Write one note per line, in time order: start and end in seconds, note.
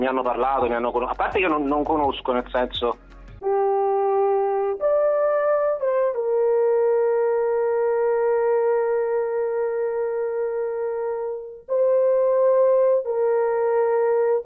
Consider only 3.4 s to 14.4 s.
3.41 4.79 G4
4.79 5.80 D5
5.80 6.14 C5
6.14 11.66 A#4
11.68 13.05 C5
13.05 14.43 A#4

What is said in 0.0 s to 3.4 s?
mi hanno parlato, mi hanno conosciuto, a parte che non, non conosco nel senso